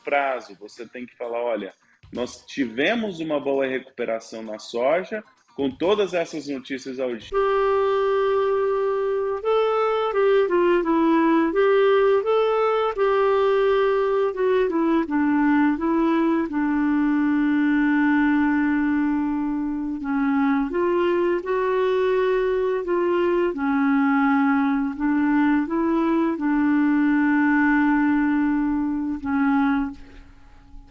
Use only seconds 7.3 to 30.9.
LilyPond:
\new Staff \with { instrumentName = "clarinet" } { \time 4/4 \tempo 4 = 85 g'2. a'4 | g'8 f'8 e'4 g'4 a'4 | g'2 fis'8 e'8 d'4 | e'4 d'2.~ |
d'2 cis'4 f'4 | fis'2 f'4 cis'4~ | cis'4 d'4 e'4 d'4~ | d'2. cis'4 | }